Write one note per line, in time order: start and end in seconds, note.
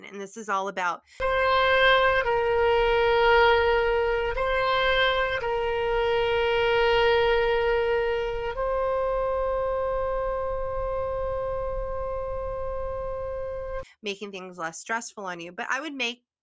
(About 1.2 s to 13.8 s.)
1.20 2.24 C5
2.24 4.35 A#4
4.35 5.41 C5
5.41 8.55 A#4
8.55 13.81 C5